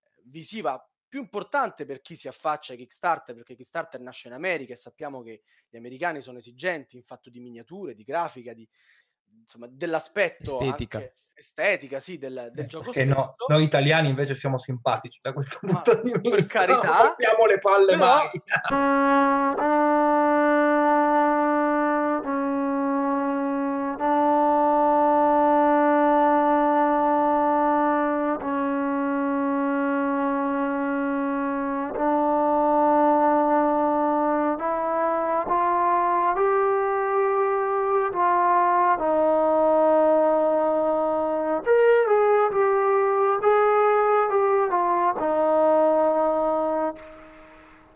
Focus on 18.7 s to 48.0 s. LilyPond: \new Staff \with { instrumentName = "trombone" } { \time 4/4 \tempo 4 = 68 cis'4 d'2. | cis'2 d'2~ | d'2. cis'4~ | cis'2. d'4~ |
d'2 e'4 f'4 | g'2 f'4 dis'4~ | dis'2 ais'8 gis'8 g'4 | gis'4 g'8 f'8 dis'2 | }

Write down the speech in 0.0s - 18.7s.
visiva più importante per chi si affaccia a Kickstarter, perché Kickstarter nasce in America e sappiamo che gli americani sono esigenti in fatto di miniature, di grafica, di, insomma, dell'aspetto estetica, estetica sì, del, del eh, gioco stesso. No, noi italiani invece siamo simpatici da questo Ma, punto di vista. Per carità, non abbiamo le palle però, mai.